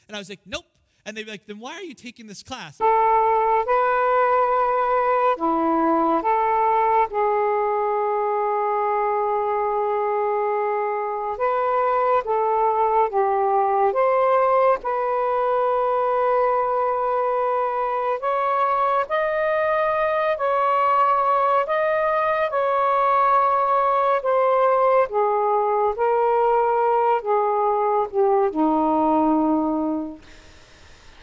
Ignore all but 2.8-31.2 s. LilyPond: \new Staff \with { instrumentName = "saxophone" } { \time 4/4 \tempo 4 = 70 a'4 b'2 e'4 | a'4 gis'2.~ | gis'2 b'4 a'4 | g'4 c''4 b'2~ |
b'2 cis''4 dis''4~ | dis''8 cis''4. dis''4 cis''4~ | cis''4 c''4 gis'4 ais'4~ | ais'8 gis'4 g'8 dis'2 | }